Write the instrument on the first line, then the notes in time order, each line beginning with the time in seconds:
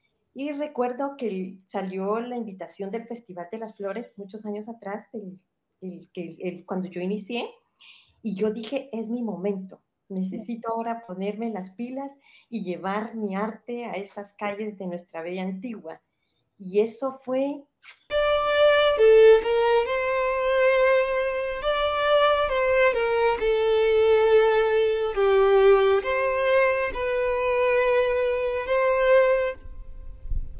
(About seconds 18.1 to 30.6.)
violin
18.10 D5
18.97 A4
19.43 A#4
19.86 C5
21.61 D5
22.49 C5
22.93 A#4
23.39 A4
25.14 G4
26.03 C5
26.94 B4
28.66 C5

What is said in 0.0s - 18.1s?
Y recuerdo que salió la invitación del Festival de las Flores muchos años atrás, el, el, cuando yo inicié, y yo dije, es mi momento, necesito ahora ponerme las pilas y llevar mi arte a esas calles de nuestra bella antigua. Y eso fue